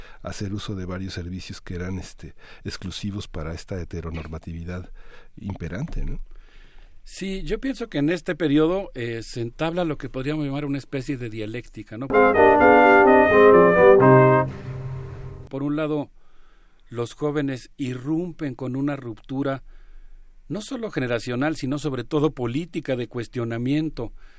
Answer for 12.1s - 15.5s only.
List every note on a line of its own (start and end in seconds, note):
12.10 12.35 G#3
12.10 12.34 C4
12.10 12.33 G#4
12.10 12.33 F5
12.33 12.59 A#3
12.33 13.30 D4
12.33 12.57 G4
12.33 12.57 D#5
12.59 13.04 B3
12.59 12.81 G#4
12.59 13.06 F5
12.81 13.28 G4
13.04 13.27 C4
13.04 13.52 D#5
13.29 13.52 G#3
13.29 13.73 C4
13.29 13.77 G#4
13.52 13.76 F3
13.52 13.99 D5
13.73 13.99 G3
13.73 13.97 B3
13.73 14.47 G4
13.99 14.46 C3
13.99 14.47 D#4
13.99 14.47 C5